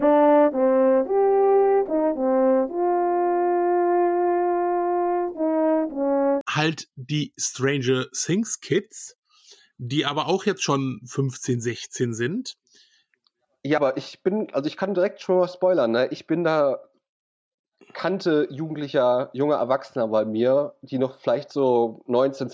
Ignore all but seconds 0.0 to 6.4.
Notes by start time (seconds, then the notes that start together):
0.00 D4
0.52 C4
1.05 G4
1.88 D#4
2.15 C4
2.68 F4
5.35 D#4
5.89 C#4